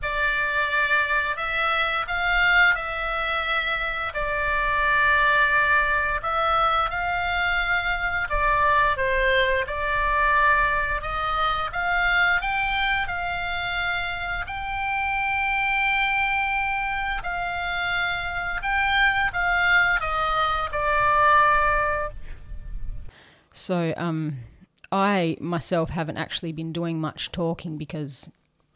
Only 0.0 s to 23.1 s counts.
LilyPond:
\new Staff \with { instrumentName = "oboe" } { \time 4/4 \tempo 4 = 87 d''2 e''4 f''4 | e''2 d''2~ | d''4 e''4 f''2 | d''4 c''4 d''2 |
dis''4 f''4 g''4 f''4~ | f''4 g''2.~ | g''4 f''2 g''4 | f''4 dis''4 d''2 | }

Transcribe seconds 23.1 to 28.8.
So, um, I myself haven't actually been doing much talking because